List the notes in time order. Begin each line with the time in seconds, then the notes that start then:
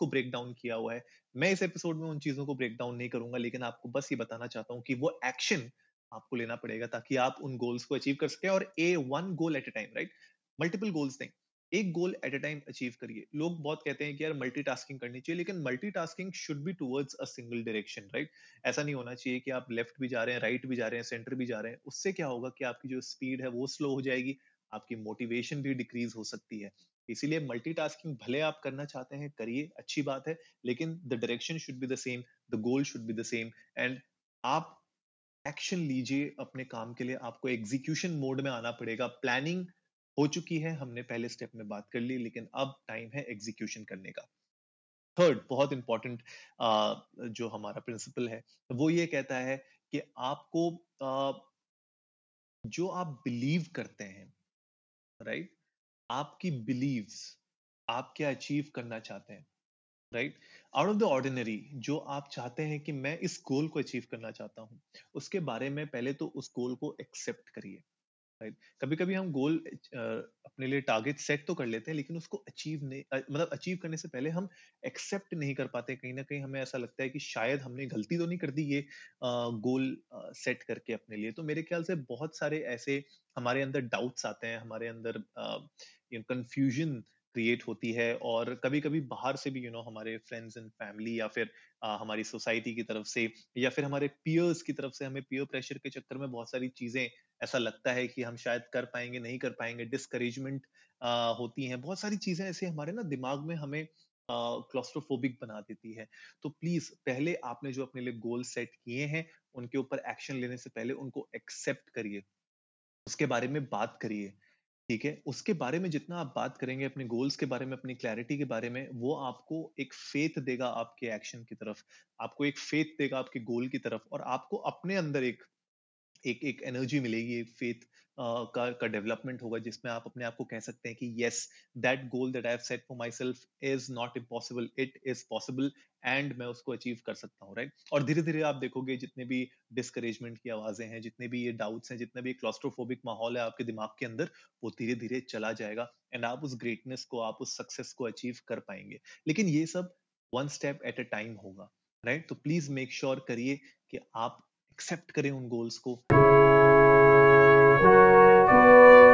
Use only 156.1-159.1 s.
156.10 C#3 E4 G#4 C#5
157.79 F#3 F#4 A#4
158.47 B3 B4 D5